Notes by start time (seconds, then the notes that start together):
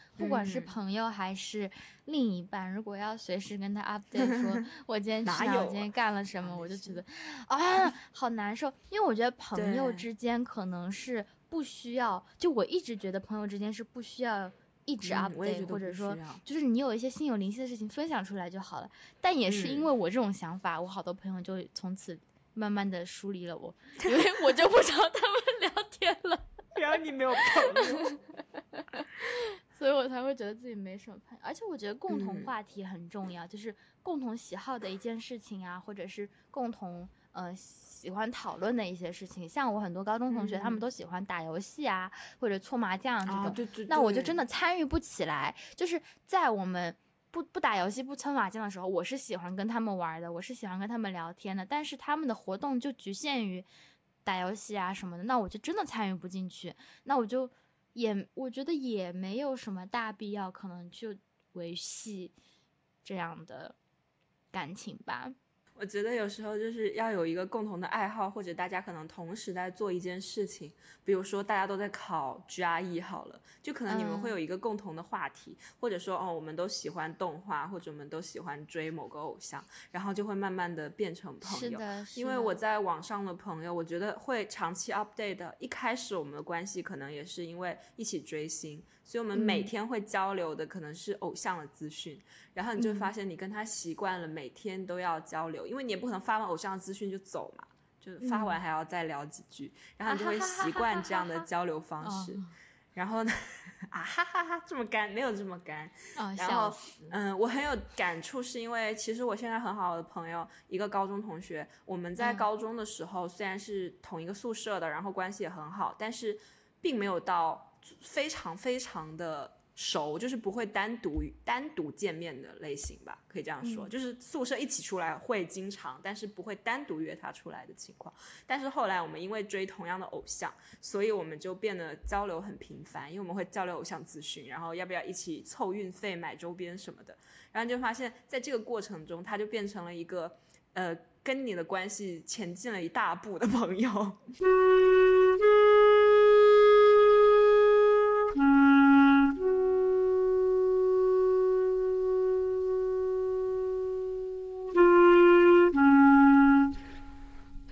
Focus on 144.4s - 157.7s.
144.40 F#4
145.38 G#4
148.34 C#4
149.32 F#4
154.74 F4
155.72 C#4